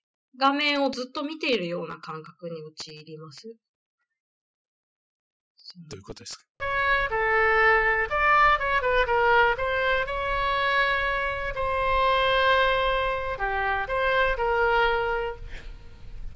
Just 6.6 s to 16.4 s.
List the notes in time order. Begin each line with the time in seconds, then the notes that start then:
6.60 C#5
7.10 A4
8.09 D5
8.59 C#5
8.82 B4
9.06 A#4
9.57 C5
10.06 C#5
11.55 C5
13.38 G4
13.88 C5
14.37 A#4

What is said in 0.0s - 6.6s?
画面をずっと見ているような感覚に陥ります。どういうことですか？